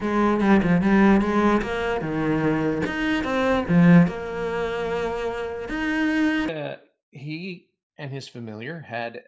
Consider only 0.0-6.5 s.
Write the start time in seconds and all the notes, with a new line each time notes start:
0.00 G#3
0.41 G3
0.62 F3
0.81 G3
1.21 G#3
1.61 A#3
2.01 D#3
2.86 D#4
3.24 C4
3.68 F3
4.07 A#3
5.68 D#4